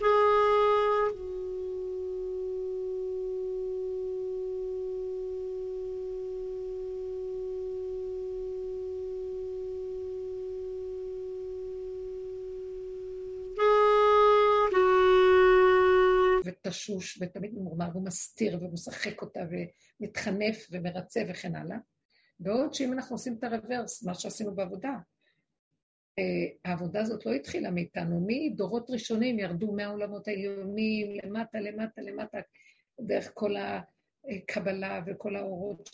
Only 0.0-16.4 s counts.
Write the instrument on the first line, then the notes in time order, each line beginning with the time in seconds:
clarinet
0.00 G#4
1.11 F#4
13.56 G#4
14.71 F#4